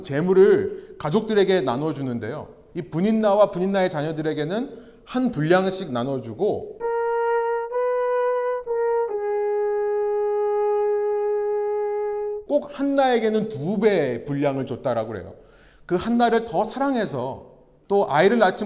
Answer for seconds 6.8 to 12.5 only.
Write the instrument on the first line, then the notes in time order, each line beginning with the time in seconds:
horn
6.80 A#4
7.71 B4
8.66 A#4
9.08 G#4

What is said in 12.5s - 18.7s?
꼭 한나에게는 두 배의 분량을 줬다라고 그래요. 그 한나를 더 사랑해서 또 아이를 낳지